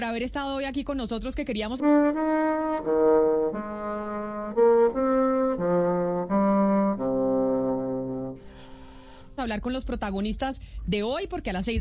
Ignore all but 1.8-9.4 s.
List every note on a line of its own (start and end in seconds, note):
1.80 2.13 D4
2.13 2.82 D#4
2.83 3.51 D#3
3.51 4.54 G#3
4.54 4.89 A#3
4.93 5.57 C4
5.57 6.26 F3
6.28 6.96 G3
6.96 8.34 C3